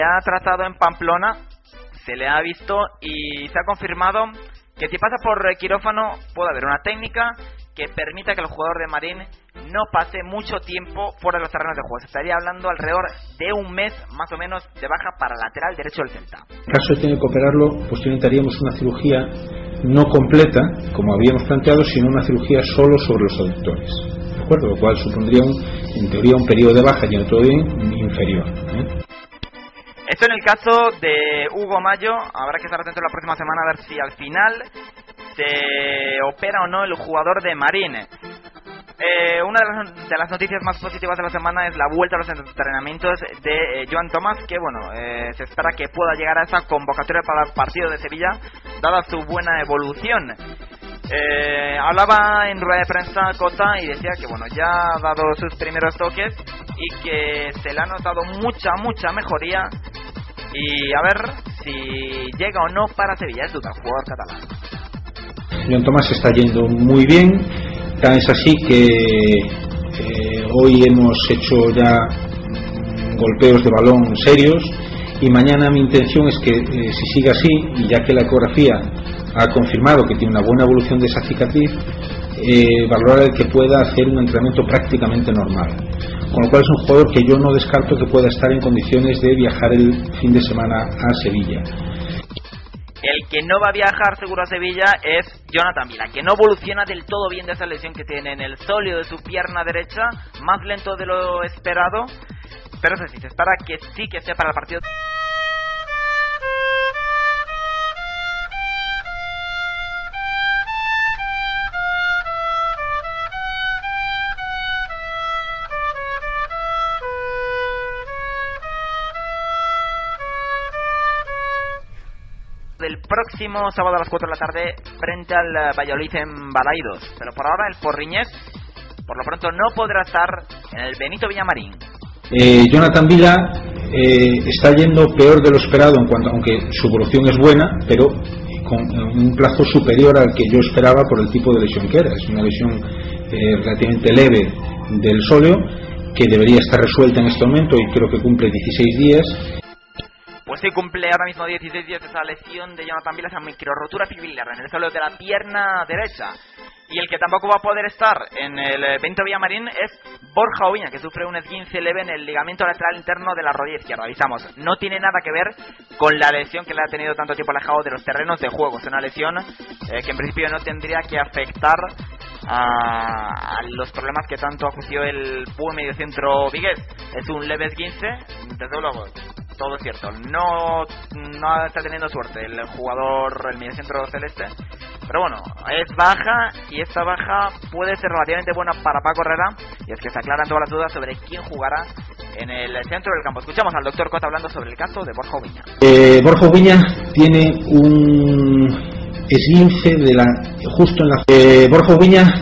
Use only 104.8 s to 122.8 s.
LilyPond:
\new Staff \with { instrumentName = "oboe" } { \time 4/4 \tempo 4 = 113 dis''2 d''4 c''4 | d''4 dis''4 f''4 g''4 | f''2 g''4 a''4 | g''4 f''4 e''4 d''8 e''8 |
fis''4 g''4 fis''4 e''4~ | e''8 d''8 cis''8 d''8 e''4 b'4~ | b'4 cis''4 dis''4 e''4~ | e''4 cis''4 d''4 cis''4 | }